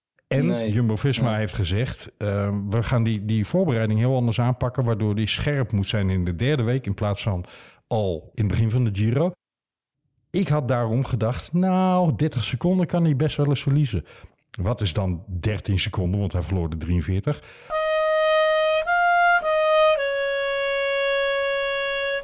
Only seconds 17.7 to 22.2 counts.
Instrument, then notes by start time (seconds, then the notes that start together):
clarinet
17.70 D#5
18.84 F5
19.41 D#5
19.97 C#5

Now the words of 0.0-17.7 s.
En nee. Jumbo-Visma heeft gezegd, uh, we gaan die, die voorbereiding heel anders aanpakken, waardoor die scherp moet zijn in de derde week in plaats van al in het begin van de Giro. Ik had daarom gedacht, nou, 30 seconden kan hij best wel eens verliezen. Wat is dan 13 seconden, want hij verloor de 43.